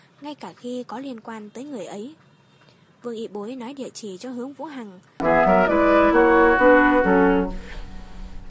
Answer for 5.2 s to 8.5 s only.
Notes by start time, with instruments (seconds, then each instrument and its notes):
5.20 bassoon E3, clarinet B3, oboe G#4, flute E5
5.45 bassoon F#3, oboe A#4
5.66 bassoon G#3, clarinet E4, oboe B4, flute D5
6.11 bassoon A#3, oboe F#4, flute C#5
6.58 bassoon B3, clarinet D4, flute B4
7.01 bassoon F#3, clarinet C#4, flute A4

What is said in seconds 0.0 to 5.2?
ngay cả khi có liên quan tới người ấy. Vương Y Bối nói địa chỉ cho hướng Vũ Hằng,